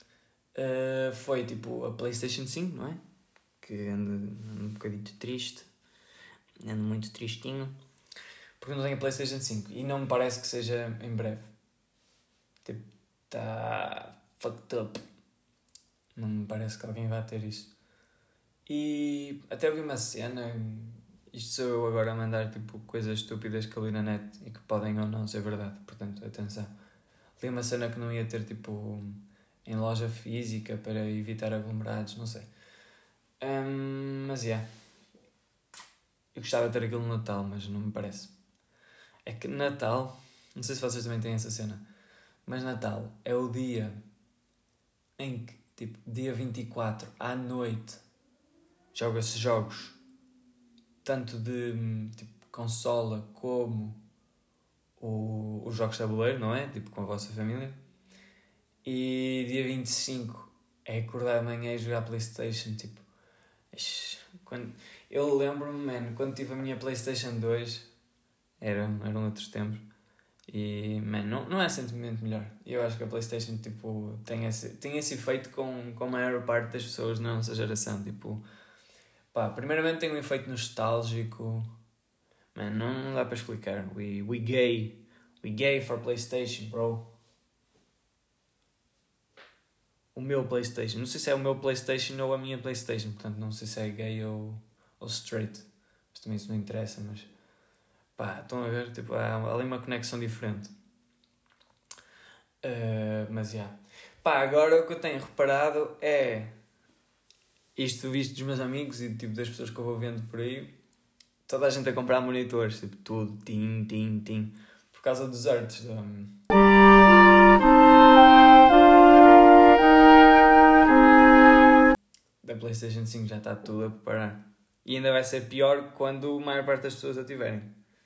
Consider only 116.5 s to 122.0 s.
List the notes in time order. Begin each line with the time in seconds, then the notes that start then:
116.50 G3 G4 D5 A#5
117.06 F4
117.58 C4 D#4 C5 A5
118.15 G5
118.69 D4 F4 F5
119.24 A#4
119.76 D#4 G5
120.85 C4 G#4 G#5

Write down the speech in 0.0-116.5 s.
uh, foi tipo a PlayStation 5, não é? Que anda, anda um bocadito triste, ando muito tristinho, porque não tenho a PlayStation 5 e não me parece que seja em breve. Tipo, está fucked up. Não me parece que alguém vá ter isso. E até vi uma cena isto sou eu agora a mandar tipo coisas estúpidas que li na net e que podem ou não ser verdade, portanto, atenção. Li uma cena que não ia ter tipo em loja física para evitar aglomerados, não sei. Um, mas é. Yeah. Eu gostava de ter aquilo no Natal, mas não me parece. É que Natal, não sei se vocês também têm essa cena, mas Natal é o dia em que, tipo, dia 24 à noite, joga-se jogos tanto de tipo, consola como o, os jogos de tabuleiro, não é? Tipo com a vossa família. E dia 25 é acordar amanhã e jogar Playstation, tipo... Quando, eu lembro-me, mano, quando tive a minha Playstation 2, eram, eram outros tempos, e, mano, não, não é sentimento melhor. Eu acho que a Playstation, tipo, tem esse, tem esse efeito com, com a maior parte das pessoas na nossa geração, tipo Pá, primeiramente tem um efeito nostálgico. Man, não, não dá para explicar. We, we gay. We gay for PlayStation, bro. O meu PlayStation. Não sei se é o meu PlayStation ou a minha PlayStation. Portanto, não sei se é gay ou, ou straight. Mas também isso não interessa. Mas pá, estão a ver? Tipo, há ali uma conexão diferente. Uh, mas já. Yeah. Pá, agora o que eu tenho reparado é isto visto dos meus amigos e tipo das pessoas que eu vou vendo por aí, toda a gente a comprar monitores, tipo tudo, tim, tim, tim, por causa dos artes da,